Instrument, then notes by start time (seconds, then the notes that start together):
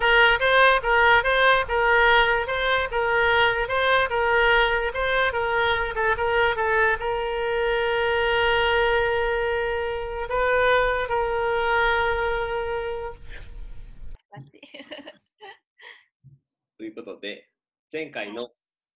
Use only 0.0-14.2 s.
oboe
0.00 A#4
0.39 C5
0.82 A#4
1.23 C5
1.68 A#4
2.47 C5
2.91 A#4
3.68 C5
4.09 A#4
4.94 C5
5.32 A#4
5.95 A4
6.17 A#4
6.55 A4
6.99 A#4
10.29 B4
11.08 A#4